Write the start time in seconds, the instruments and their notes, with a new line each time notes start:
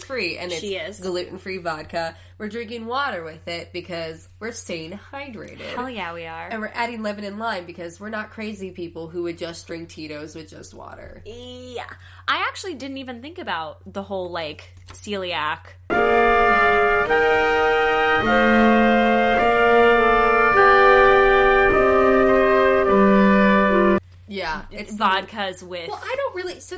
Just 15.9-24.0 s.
15.90 double bass A#3, clarinet G#4, oboe D5, trumpet F5
16.50 double bass G#3
17.05 double bass D#4, clarinet A#4, trumpet G5
17.11 oboe D#5
18.21 double bass A3, trumpet F5
18.28 clarinet C5
19.38 double bass A#3, clarinet A#4, oboe D5
19.96 clarinet A4
20.53 double bass B3, clarinet G4, trumpet G5
21.72 double bass C4, trumpet D#5
22.27 oboe C5
22.84 double bass G3, oboe B4, trumpet D5
23.70 clarinet F4